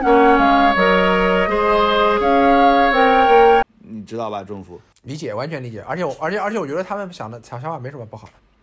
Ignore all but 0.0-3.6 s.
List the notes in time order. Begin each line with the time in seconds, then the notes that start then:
0.00 A#3 C#4 C#5 F#5
0.38 G#3 F5
0.75 F#3 A#4 D#5
1.47 G#3 G#4 C5
2.20 C#4 C#5 F5
2.90 C4 A#4 G5
3.27 A#3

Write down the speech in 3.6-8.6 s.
你知道吧？政府理解，完全理解。而且我，而且，而且，我觉得他们想的想想法没什么不好。